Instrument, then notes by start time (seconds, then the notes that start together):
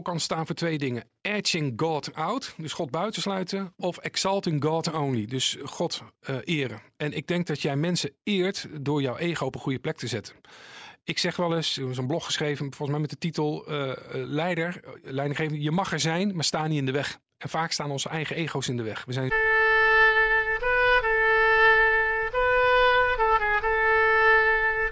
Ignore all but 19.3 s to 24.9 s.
oboe
19.30 A4
20.61 B4
21.01 A4
22.33 B4
23.18 A4
23.39 G#4
23.62 A4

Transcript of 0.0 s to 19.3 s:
kan staan voor twee dingen: edging God out, dus God buitensluiten, of exalting God only, dus God uh, eren. En ik denk dat jij mensen eert door jouw ego op een goede plek te zetten. Ik zeg wel eens, er is een blog geschreven, volgens mij met de titel uh, Leider, leidinggever, je mag er zijn, maar sta niet in de weg. En vaak staan onze eigen ego's in de weg. We zijn